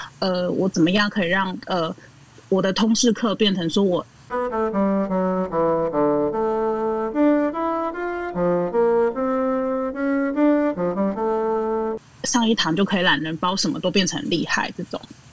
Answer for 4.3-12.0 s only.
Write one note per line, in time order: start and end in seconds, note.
4.30 4.50 B3
4.50 4.70 A3
4.72 5.08 G3
5.08 5.49 F#3
5.50 5.90 E3
5.91 6.31 D3
6.31 7.12 A3
7.13 7.53 D4
7.53 7.93 E4
7.93 8.33 F4
8.34 8.71 F3
8.71 9.11 A#3
9.14 9.93 C4
9.93 10.33 C#4
10.34 10.74 D4
10.76 10.95 F3
10.95 11.15 G3
11.15 11.95 A3